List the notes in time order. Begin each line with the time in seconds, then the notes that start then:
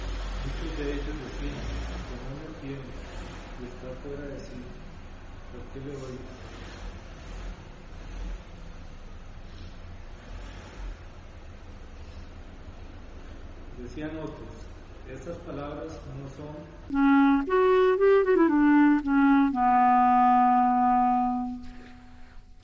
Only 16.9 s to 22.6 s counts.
16.90 C#4
17.46 F#4
17.98 G4
18.24 F#4
18.36 E4
18.48 D4
19.02 C#4
19.52 B3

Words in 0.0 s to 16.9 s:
Muchos de ellos decían, que no lo tiene y está fuera de sí, ¿por qué le oí? Decían otros, estas palabras no son